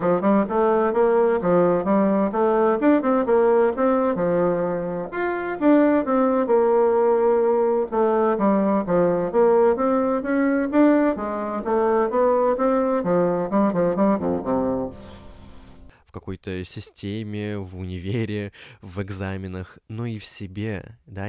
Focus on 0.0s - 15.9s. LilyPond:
\new Staff \with { instrumentName = "bassoon" } { \time 4/4 \tempo 4 = 129 f8 g8 a4 ais4 f4 | g4 a4 d'8 c'8 ais4 | c'4 f2 f'4 | d'4 c'4 ais2~ |
ais4 a4 g4 f4 | ais4 c'4 cis'4 d'4 | gis4 a4 b4 c'4 | f4 g8 f8 g8 f,8 c4 | }